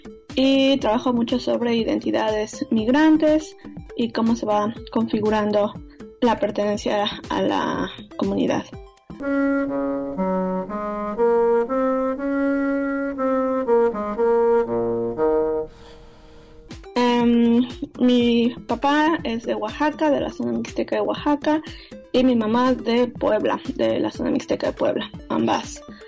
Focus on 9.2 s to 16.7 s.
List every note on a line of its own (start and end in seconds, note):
9.20 9.67 C#4
9.67 10.16 C#3
10.16 10.65 F#3
10.68 11.16 G#3
11.16 11.65 A#3
11.67 12.16 C4
12.16 13.16 C#4
13.16 13.65 C4
13.65 13.90 A#3
13.93 14.16 G#3
14.16 14.65 A#3
14.65 15.15 A#2
15.15 15.65 D#3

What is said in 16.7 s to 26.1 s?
Em, mi papá es de Oaxaca, de la zona mixteca de Oaxaca, y mi mamá de Puebla, de la zona mixteca de Puebla. Ambas